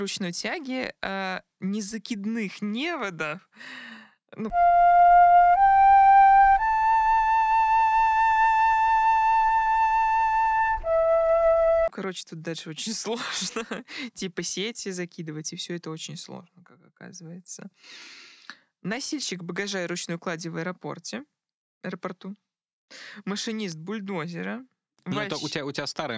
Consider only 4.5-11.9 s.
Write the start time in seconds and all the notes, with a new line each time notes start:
4.50 F5
5.55 G5
6.58 A5
10.83 E5